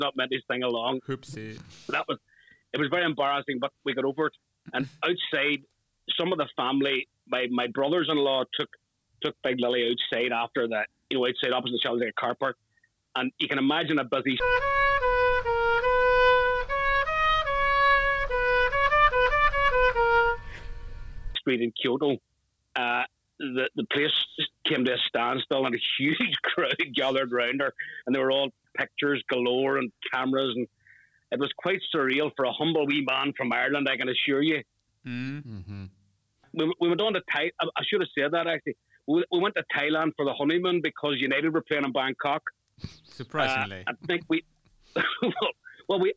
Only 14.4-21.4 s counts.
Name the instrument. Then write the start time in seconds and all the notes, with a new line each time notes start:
oboe
14.40 B4
14.60 C#5
15.00 B4
15.44 A#4
15.82 B4
16.68 C#5
17.05 D#5
17.45 C#5
18.29 B4
18.71 C#5
18.90 D5
19.11 B4
19.30 D5
19.52 C#5
19.71 B4
19.94 A#4